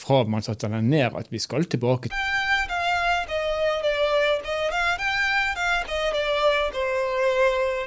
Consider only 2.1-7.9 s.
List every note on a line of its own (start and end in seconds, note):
2.10 2.68 G5
2.68 3.26 F5
3.28 3.82 D#5
3.82 4.40 D5
4.44 4.71 D#5
4.71 4.98 F5
4.98 5.55 G5
5.55 5.84 F5
5.87 6.13 D#5
6.13 6.71 D5
6.72 7.87 C5